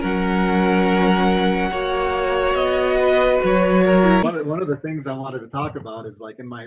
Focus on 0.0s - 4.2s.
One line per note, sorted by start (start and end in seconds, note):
0.00 1.70 F#3
0.00 1.71 C#4
0.00 1.69 A#4
0.00 2.55 F#5
1.70 2.54 A#3
1.70 4.04 F#4
1.70 2.97 C#5
2.54 3.39 B3
2.54 3.39 D#5
2.99 3.84 B4
3.43 4.23 F#3
3.43 4.23 C#5
3.84 4.23 A#4
4.04 4.23 E4